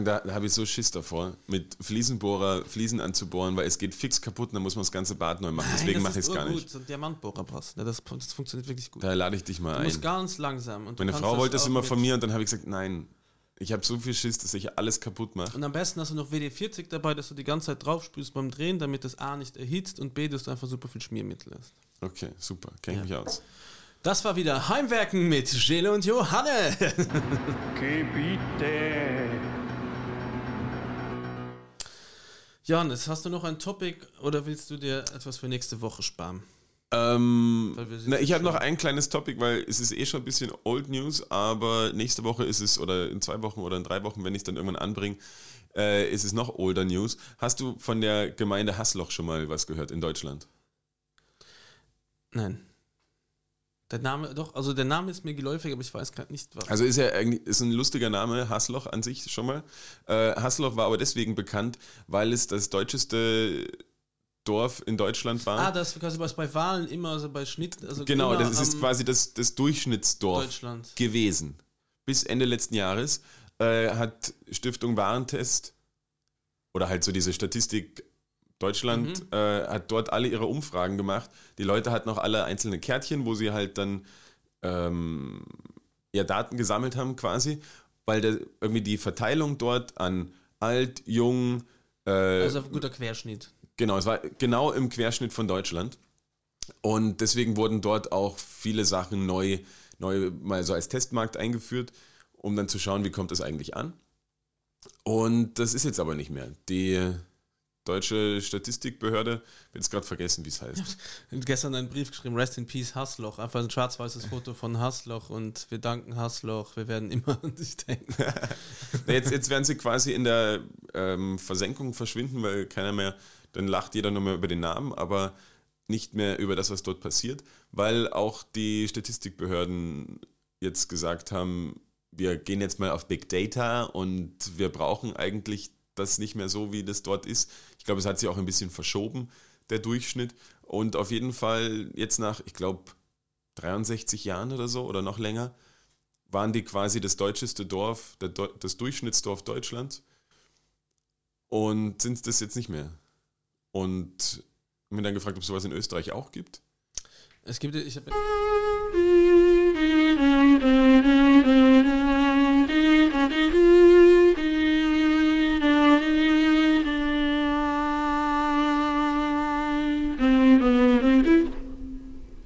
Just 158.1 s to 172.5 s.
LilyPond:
\new Staff \with { instrumentName = "viola" } { \time 4/4 \tempo 4 = 144 gis'2 f'2 | dis'4 cis'4 c'4 cis'4 | c'4 cis'2 dis'4 | cis'8 dis'8 f'2 dis'4~ |
dis'2 d'4 dis'4~ | dis'4 d'2.~ | d'1~ | d'4 c'4 b4 c'8 e'8 | }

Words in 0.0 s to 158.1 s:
da, da habe ich so Schiss davor, mit Fliesenbohrer Fliesen anzubohren, weil es geht fix kaputt, dann muss man das ganze Bad neu machen. Deswegen mache ich es gar gut. nicht. So ein Diamantbohrer passt. Ja, das, das, funktioniert wirklich gut. Da lade ich dich mal du ein. Du musst ganz langsam. Meine Frau wollte das immer von mir und dann habe ich gesagt, nein, ich habe so viel Schiss, dass ich alles kaputt mache. Und am besten hast du noch WD-40 dabei, dass du die ganze Zeit drauf spülst beim Drehen, damit das A nicht erhitzt und B, dass du einfach super viel Schmiermittel hast. Okay, super. Kenne ich ja. mich aus. Das war wieder Heimwerken mit Gele und Johanne. Gebiete. Johannes, hast du noch ein Topic oder willst du dir etwas für nächste Woche sparen? Ähm, na, ich habe noch ein kleines Topic, weil es ist eh schon ein bisschen Old News, aber nächste Woche ist es, oder in zwei Wochen oder in drei Wochen, wenn ich es dann irgendwann anbringe, äh, ist es noch older News. Hast du von der Gemeinde Hassloch schon mal was gehört in Deutschland? Nein. Der Name, doch, also der Name ist mir geläufig, aber ich weiß gerade nicht was. Also ist ja eigentlich ist ein lustiger Name, Hassloch an sich schon mal. Äh, Hassloch war aber deswegen bekannt, weil es das deutscheste Dorf in Deutschland war. Ah, das quasi was bei Wahlen immer so bei Schnitt. Also genau, das ist quasi das, das Durchschnittsdorf gewesen. Bis Ende letzten Jahres äh, hat Stiftung Warentest oder halt so diese Statistik Deutschland mhm. äh, hat dort alle ihre Umfragen gemacht. Die Leute hatten auch alle einzelne Kärtchen, wo sie halt dann ähm, ja, Daten gesammelt haben quasi, weil der, irgendwie die Verteilung dort an alt, jung. Äh, also ein guter Querschnitt. Genau, es war genau im Querschnitt von Deutschland. Und deswegen wurden dort auch viele Sachen neu, neu mal so als Testmarkt eingeführt, um dann zu schauen, wie kommt es eigentlich an. Und das ist jetzt aber nicht mehr. Die deutsche Statistikbehörde, ich bin jetzt gerade vergessen, wie es heißt. Ich habe gestern einen Brief geschrieben, Rest in Peace Hassloch, einfach ein schwarz-weißes Foto von Hassloch und wir danken Hassloch, wir werden immer an dich denken. jetzt, jetzt werden sie quasi in der ähm, Versenkung verschwinden, weil keiner mehr, dann lacht jeder nur mehr über den Namen, aber nicht mehr über das, was dort passiert, weil auch die Statistikbehörden jetzt gesagt haben, wir gehen jetzt mal auf Big Data und wir brauchen eigentlich das nicht mehr so, wie das dort ist. Ich glaube, es hat sich auch ein bisschen verschoben, der Durchschnitt. Und auf jeden Fall jetzt nach, ich glaube, 63 Jahren oder so oder noch länger, waren die quasi das deutscheste Dorf, das Durchschnittsdorf Deutschlands und sind das jetzt nicht mehr. Und mir dann gefragt, ob es sowas in Österreich auch gibt. Es gibt, ich habe